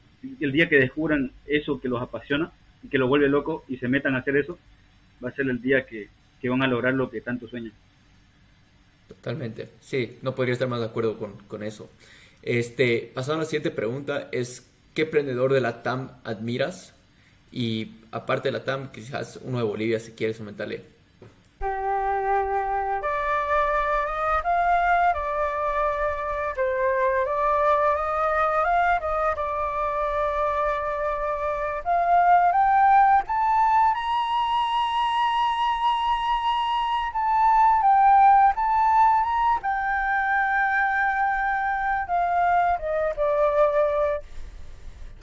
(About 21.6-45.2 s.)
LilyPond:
\new Staff \with { instrumentName = "flute" } { \time 4/4 \tempo 4 = 85 g'2 d''4. dis''8 | f''4 d''2 c''4 | d''4 dis''4 f''8 dis''8 d''4~ | d''2~ d''8 f''4 g''8~ |
g''8 a''4 ais''2~ ais''8~ | ais''2 a''4 g''4 | a''4 ais''8 g''2~ g''8~ | g''4 f''4 dis''8 d''4. | }